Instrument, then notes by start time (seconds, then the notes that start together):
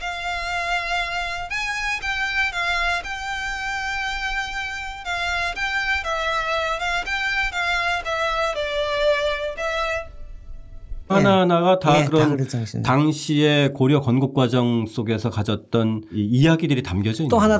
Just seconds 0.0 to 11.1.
violin
0.00 F5
1.49 G#5
2.01 G5
2.52 F5
3.03 G5
5.04 F5
5.55 G5
6.03 E5
6.79 F5
7.05 G5
7.51 F5
8.05 E5
8.55 D5
9.57 E5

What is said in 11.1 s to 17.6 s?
하나하나가 다 예, 다 그런 정신입니다. 당시의 고려 건국 과정 속에서 가졌던 이 이야기들이 담겨져 있는 또 하나.